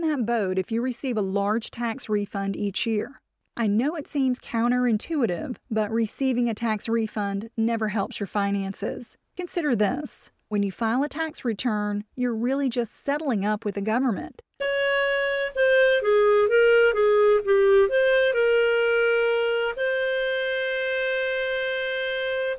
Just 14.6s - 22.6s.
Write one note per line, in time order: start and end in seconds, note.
14.60 15.52 C#5
15.55 16.01 C5
16.01 16.48 G#4
16.48 16.93 A#4
16.93 17.40 G#4
17.44 17.89 G4
17.89 18.33 C5
18.33 19.74 A#4
19.76 22.57 C5